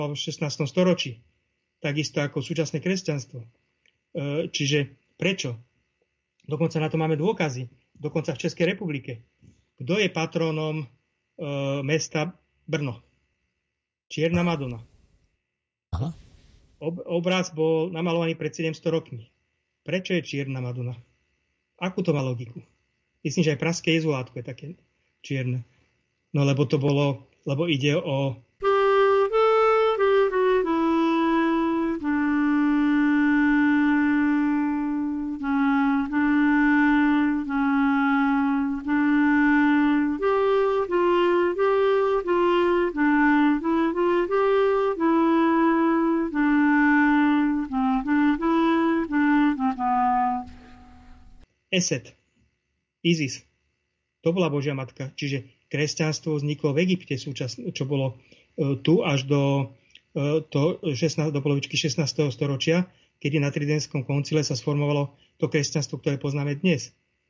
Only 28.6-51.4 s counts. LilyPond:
\new Staff \with { instrumentName = "clarinet" } { \time 4/4 \tempo 4 = 88 g'4 a'4 g'8 fis'8 e'4~ | e'4 d'2.~ | d'2 cis'4 d'4~ | d'4 cis'2 d'4~ |
d'4 g'4 f'4 g'4 | f'4 d'4 e'8 f'8 g'4 | e'2 d'2 | c'8 d'8 e'4 d'8. c'16 b4 | }